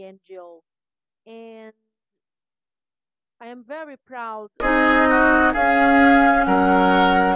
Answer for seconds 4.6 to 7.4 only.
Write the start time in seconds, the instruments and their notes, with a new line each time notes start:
4.60 bassoon C4, clarinet D#4, oboe G#4, flute D#5
5.09 oboe F#4
5.53 bassoon C#4, clarinet C#4, oboe G#4, flute F5
6.44 bassoon F#3, oboe A#4, flute F#5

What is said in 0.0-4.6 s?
NGO. And I am very proud.